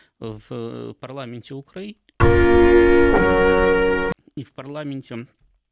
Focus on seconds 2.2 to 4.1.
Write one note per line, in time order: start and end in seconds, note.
2.20 3.14 A#3
2.20 4.12 C#4
2.20 3.16 F4
2.20 4.12 A#4
3.17 4.12 F#3
3.17 4.12 A#4